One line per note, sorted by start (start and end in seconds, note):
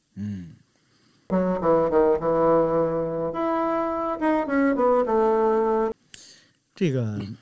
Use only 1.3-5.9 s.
1.30 1.59 F#3
1.61 1.89 E3
1.89 2.18 D#3
2.19 3.32 E3
3.32 4.18 E4
4.20 4.47 D#4
4.47 4.75 C#4
4.75 5.04 B3
5.05 5.91 A3